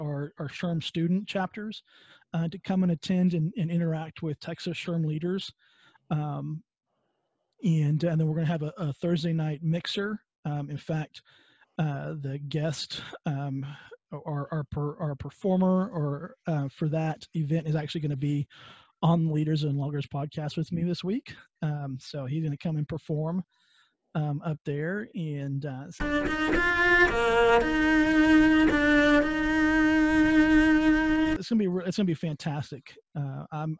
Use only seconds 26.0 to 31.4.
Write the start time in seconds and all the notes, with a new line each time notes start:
26.00 D4
26.26 D#4
26.55 F4
27.09 A#3
27.61 D#4
28.70 D4
29.22 D#4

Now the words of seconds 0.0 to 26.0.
our, our SHRM student chapters uh, to come and attend and, and, interact with Texas SHRM leaders. Um, and, and then we're going to have a, a, Thursday night mixer. Um, in fact, uh, the guest um, our, our, per, our performer or uh, for that event is actually going to be on Leaders and Lagers podcast with me this week. Um, so he's going to come and perform um, up there, and uh, it's,